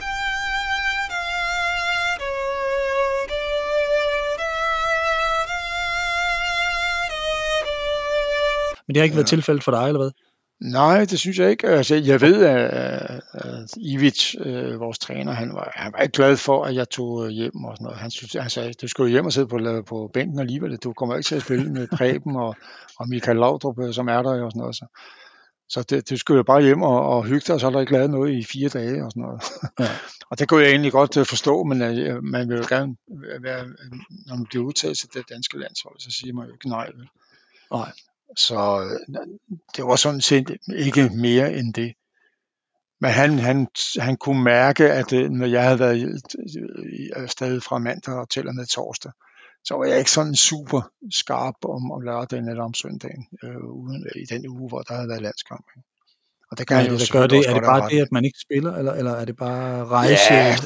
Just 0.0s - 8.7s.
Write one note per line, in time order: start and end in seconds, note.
0.00 1.09 G5
1.09 2.18 F5
2.18 3.27 C#5
3.29 4.37 D5
4.37 5.46 E5
5.46 7.09 F5
7.09 7.64 D#5
7.64 8.73 D5